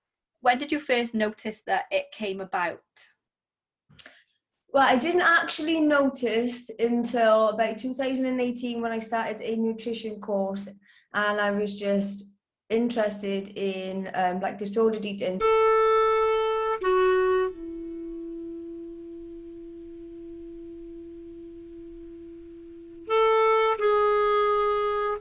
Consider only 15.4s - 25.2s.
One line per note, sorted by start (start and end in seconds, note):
15.40 16.80 A4
16.81 17.50 F#4
17.50 23.07 E4
23.07 23.77 A4
23.78 25.17 G#4